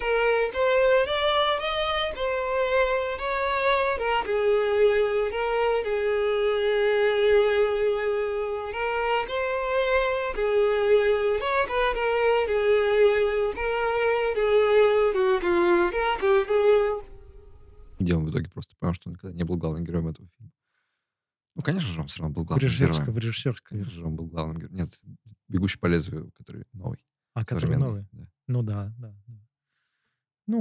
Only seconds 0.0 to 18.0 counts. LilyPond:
\new Staff \with { instrumentName = "violin" } { \time 4/4 \tempo 4 = 113 ais'4 c''4 d''4 dis''4 | c''2 cis''4. ais'8 | gis'2 ais'4 gis'4~ | gis'1~ |
gis'8 ais'4 c''2 gis'8~ | gis'4. cis''8 b'8 ais'4 gis'8~ | gis'4. ais'4. gis'4~ | gis'8 fis'8 f'4 ais'8 g'8 gis'4 | }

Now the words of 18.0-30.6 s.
где он в итоге просто понял, что он никогда не был главным героем этого фильма. Ну, конечно же, он все равно был главным в героем. В режиссерской. Конечно же, он был главным героем. Нет, «Бегущий по лезвию», который новый. А, который новый? Да. Ну да, да, да. Ну,